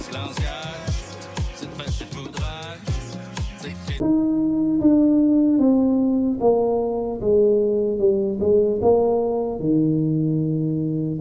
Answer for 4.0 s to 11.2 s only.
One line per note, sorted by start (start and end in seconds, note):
4.00 4.80 D#4
4.80 5.59 D4
5.59 6.39 C4
6.40 7.20 A#3
7.20 7.98 G#3
7.98 8.38 G3
8.40 8.80 G#3
8.81 9.59 A#3
9.59 11.19 D#3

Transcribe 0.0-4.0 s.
silencieuse. Petite pêche de poudrage. C'est clé